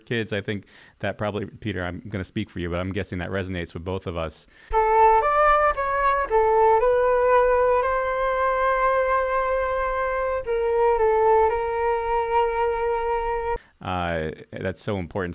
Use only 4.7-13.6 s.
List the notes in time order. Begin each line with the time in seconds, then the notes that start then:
4.72 A4
5.21 D5
5.75 C#5
6.30 A4
6.80 B4
7.82 C5
10.46 A#4
10.98 A4
11.49 A#4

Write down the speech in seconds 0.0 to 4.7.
kids i think that probably peter i'm going to speak for you but i'm guessing that resonates with both of us